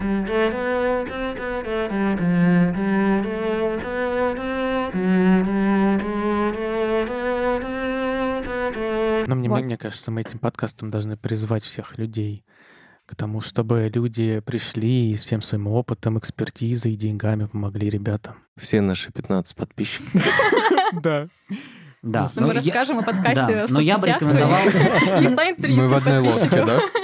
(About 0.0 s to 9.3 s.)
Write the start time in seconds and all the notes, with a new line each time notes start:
0.00 G3
0.27 A3
0.51 B3
1.09 C4
1.38 B3
1.64 A3
1.89 G3
2.19 F3
2.74 G3
3.23 A3
3.83 B3
4.36 C4
4.93 F#3
5.44 G3
6.01 G#3
6.54 A3
7.07 B3
7.61 C4
8.45 B3
8.74 A3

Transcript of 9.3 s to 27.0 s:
Но мне, Вот. мне кажется, мы этим подкастом должны призвать всех людей к тому, чтобы люди пришли и всем своим опытом, экспертизой и деньгами помогли ребятам. Все наши 15 подписчиков. Да. Да. Ну, Ну, мы я- расскажем о подкасте да, в но я бы соцсетях рекомендовал... своих. Не станет 30 Мы в одной лодке, да?